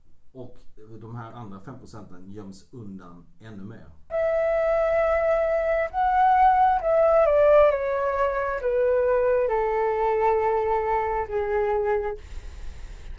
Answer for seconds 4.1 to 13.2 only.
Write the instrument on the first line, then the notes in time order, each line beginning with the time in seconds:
flute
4.10 E5
5.90 F#5
6.81 E5
7.25 D5
7.70 C#5
8.61 B4
9.48 A4
11.28 G#4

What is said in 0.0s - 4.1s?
Och de här andra 5 procenten göms undan ännu mer.